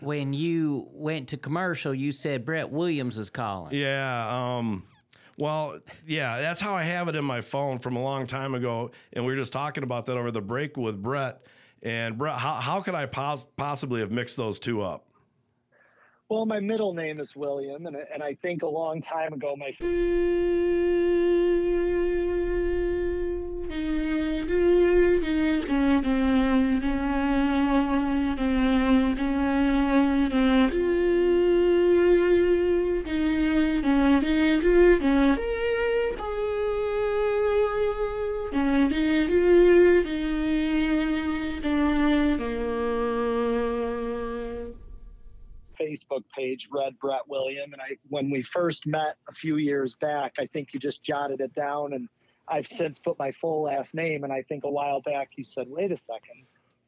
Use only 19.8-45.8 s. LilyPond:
\new Staff \with { instrumentName = "viola" } { \time 4/4 \tempo 4 = 77 f'1~ | f'4 dis'4 f'4 dis'8 cis'8 | c'4 cis'2 c'4 | cis'4. c'8 f'2~ |
f'4 dis'4 cis'8 dis'8 f'8 cis'8 | ais'4 gis'2. | cis'8 dis'8 f'4 dis'2 | d'4 ais2. | }